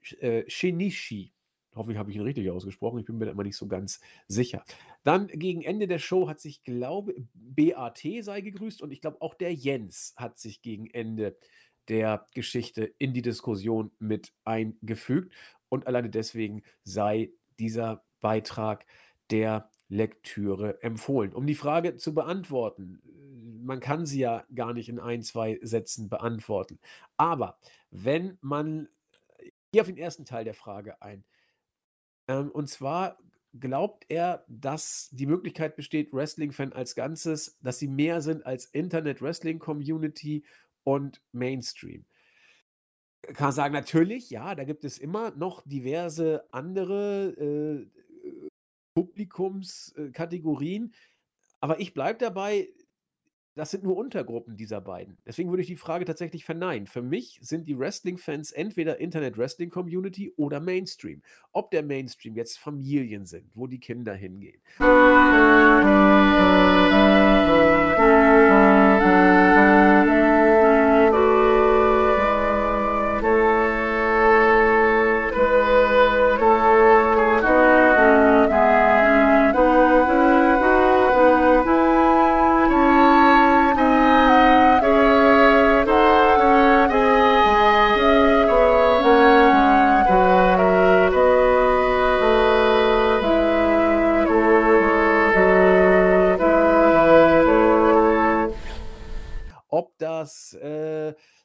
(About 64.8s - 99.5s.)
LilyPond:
<<
  \new Staff \with { instrumentName = "flute" } { \time 4/4 \tempo 4 = 57 b'8 cis''8 d''4 e''2 | fis''4 e''4 d''2 | cis''2 b'4 cis''4 | dis''4 e''4 fis''2 |
gis''4 a''4 gis''8 fis''8 e''4 | fis''4 gis''4 e''4 fis''4~ | fis''8 e''8 dis''2 e''4 | cis''4 dis''4 e''4 cis''4 | }
  \new Staff \with { instrumentName = "oboe" } { \time 4/4 fis'4 b'2 a'4~ | a'2 b'2 | a'2 b'4 a'8. gis'16 | fis'4 gis'4 b'2~ |
b'4 cis''4 dis''4 cis''4 | c''8 cis''8 dis''4. cis''4. | b'8 ais'8 b'2. | a'2 b'4. a'8 | }
  \new Staff \with { instrumentName = "clarinet" } { \time 4/4 d'2. cis'4 | d'4. cis'8 fis'4 e'4~ | e'1 | dis'8 cis'8 b8 cis'8 dis'8 e'8 fis'8 dis'8 |
e'2 dis'4 gis'4 | a'4 gis'2 cis'4 | fis'2. e'4~ | e'4 fis'4 e'2 | }
  \new Staff \with { instrumentName = "bassoon" } { \time 4/4 b8 a8 g8 fis8 g8 e8 a8 g8 | fis8 g8 a2 gis4 | a2 gis4 a4 | b8 a8 gis4 b8 cis'8 dis'8 b8 |
e'4 cis'4 c'4 cis'4 | dis'8 cis'8 c'8 gis8 cis'8 b8 ais8 gis8 | fis4 b4 a4 gis4 | a8 gis8 fis4 gis8 e8 a4 | }
>>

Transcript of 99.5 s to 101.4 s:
ob das äh,